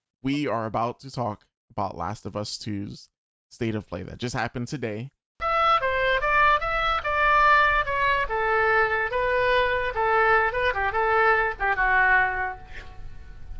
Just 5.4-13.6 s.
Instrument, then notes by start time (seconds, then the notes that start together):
oboe
5.40 E5
5.81 C5
6.21 D5
6.60 E5
7.03 D5
7.85 C#5
8.29 A4
9.11 B4
9.94 A4
10.52 B4
10.73 G4
10.92 A4
11.59 G4
11.75 F#4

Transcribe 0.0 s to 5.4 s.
We are about to talk about Last of Us 2's state of play that just happened today.